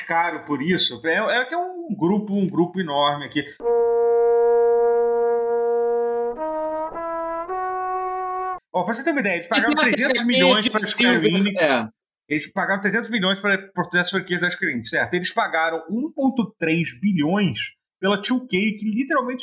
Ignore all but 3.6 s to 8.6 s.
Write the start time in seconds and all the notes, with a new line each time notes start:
3.60 A#3
6.36 D#4
6.94 E4
7.48 F#4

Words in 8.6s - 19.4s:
Ó, pra você ter uma ideia, eles pagaram 300 milhões para a Square Enix. É. Eles pagaram 300 milhões para as franquias da Square Enix, certo? Eles pagaram 1,3 bilhões pela 2K, que literalmente